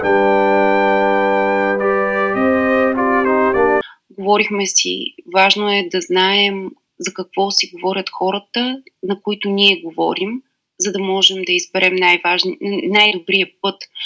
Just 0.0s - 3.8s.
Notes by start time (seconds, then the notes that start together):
0.00 G3 D4 B4 G5
1.79 G4 D5
2.34 C4 C5 D#5
2.94 F4 G4 D5
3.24 D#4 C5
3.53 A#3 D4 D5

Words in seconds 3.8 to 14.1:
говорихме си, важно е да знаем за какво си говорят хората, на които ние говорим, за да можем да изберем най-добрия път,